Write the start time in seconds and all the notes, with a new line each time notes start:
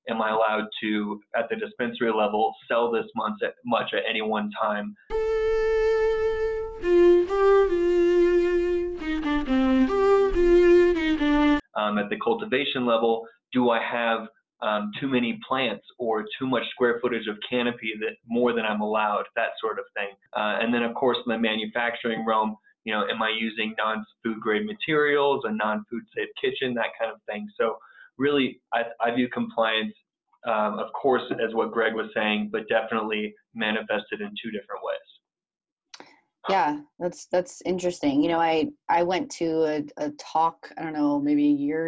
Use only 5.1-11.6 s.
5.10 A4
6.83 F4
7.28 G4
7.68 F4
9.01 D#4
9.23 D4
9.47 C4
9.88 G4
10.34 F4
10.95 D#4
11.18 D4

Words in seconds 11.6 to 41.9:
Um, at the cultivation level, do I have um, too many plants or too much square footage of canopy that more than I'm allowed, that sort of thing. Uh, and then of course in the manufacturing realm, you know, am I using non-food grade materials, a non-food safe kitchen, that kind of thing. So really, I, I view compliance, um, of course, as what Greg was saying, but definitely manifested in two different ways. Yeah, that's that's interesting. You know, I I went to a, a talk I don't know maybe a year